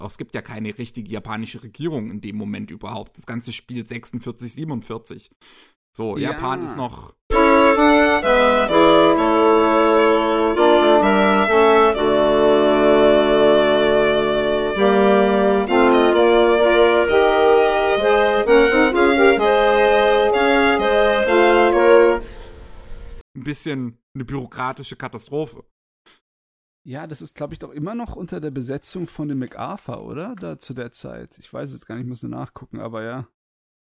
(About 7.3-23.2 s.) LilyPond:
<<
  \new Staff \with { instrumentName = "violin" } { \time 4/4 \tempo 4 = 129 cis''4 fis''4 e''4 d''4 | cis''2. d''4 | e''2 d''2~ | d''1~ |
d''2 f''8 dis''8 d''4~ | d''4 dis''2. | fis''4 f''4 dis''2 | f''4 dis''4 f''4 cis''4 | }
  \new Staff \with { instrumentName = "clarinet" } { \time 4/4 a'2 b'4 gis'4 | a'2. f'4 | ais'4 a'4 fis'2~ | fis'1 |
g'2 f'2 | ais'2. c''4 | ais'4 gis'8 ais'8 c''2 | cis''4 c''2 ais'4 | }
  \new Staff \with { instrumentName = "saxophone" } { \time 4/4 e'4 d'4 b4 e'4~ | e'2. d'4~ | d'4 cis'4 a2~ | a1 |
ais2 c'4 ais4 | f'4 g'2 gis'4 | cis'8 dis'8 f'8 g'8 gis'2~ | gis'2 f'2 | }
  \new Staff \with { instrumentName = "bassoon" } { \time 4/4 cis'4 d'4 gis4 e4 | a2. ais8 a8 | g4 a4 d2~ | d1 |
g2 a4 ais4~ | ais4 dis2 gis4 | ais8 c'8 cis'4 gis2 | cis'4 gis4 a4 ais4 | }
>>